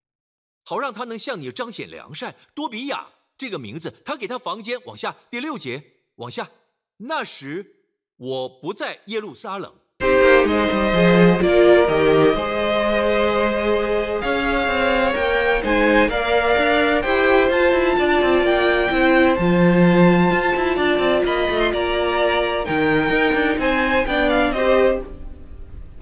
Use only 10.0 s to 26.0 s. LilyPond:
<<
  \new Staff \with { instrumentName = "violin" } { \time 4/4 \tempo 4 = 128 c''4 dis''2 d''4 | dis''1~ | dis''4 f''2 g''4 | gis''4 f''2 g''4 |
a''2 g''2 | a''1 | b''8. c'''16 ais''2 g''4~ | g''4 gis''4 g''8 f''8 dis''4 | }
  \new Staff \with { instrumentName = "violin" } { \time 4/4 g'4 c''2 ais'4~ | ais'4 c''2.~ | c''4 cis''2. | c''4 d''2 c''4~ |
c''4 d''2 c''4~ | c''2. d''4 | dis''4 d''2 ais'4~ | ais'4 c''4 d''4 c''4 | }
  \new Staff \with { instrumentName = "viola" } { \time 4/4 dis'2 gis'4 f'4 | g'4 gis'2.~ | gis'2. ais'4 | dis'4 ais'2 g'4 |
f'2. e'4 | f'1~ | f'2. dis'4~ | dis'2 d'4 g'4 | }
  \new Staff \with { instrumentName = "cello" } { \time 4/4 c'8 ais8 gis8 g8 f4 ais4 | dis4 gis2.~ | gis4 cis'4 c'4 ais4 | gis4 ais4 d'4 e'4 |
f'8 e'8 d'8 c'8 ais4 c'4 | f2 f'8 e'8 d'8 c'8 | ais8 a8 ais2 dis4 | dis'8 d'8 c'4 b4 c'4 | }
>>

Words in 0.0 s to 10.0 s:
好让他能向你彰显良善。多比亚这个名字，他给他房间往下第六节往下。那时我不在耶路撒冷，